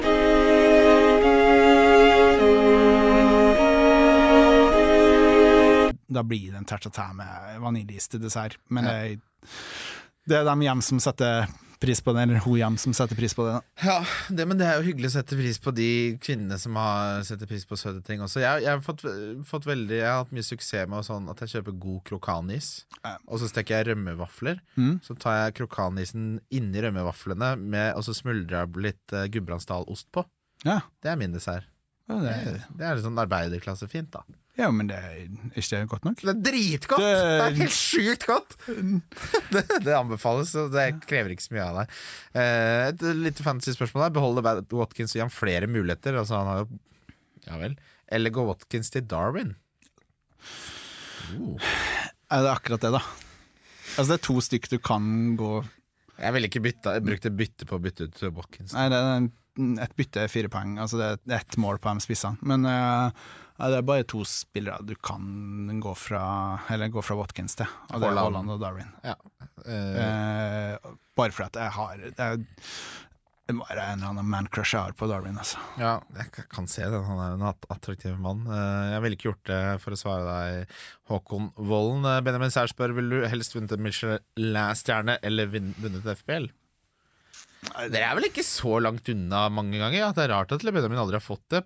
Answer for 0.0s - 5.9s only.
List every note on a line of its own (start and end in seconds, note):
0.00 1.20 C4
0.00 1.18 D#4
0.00 3.55 G#4
0.00 1.20 D#5
1.21 2.38 C#4
1.21 2.37 C#4
1.21 2.38 F5
2.37 3.55 G#3
2.37 3.55 C4
2.37 5.91 D#5
3.56 4.74 A#3
3.56 4.71 C#4
3.56 4.71 A#4
4.71 5.91 C4
4.71 5.88 D#4
4.71 5.89 G#4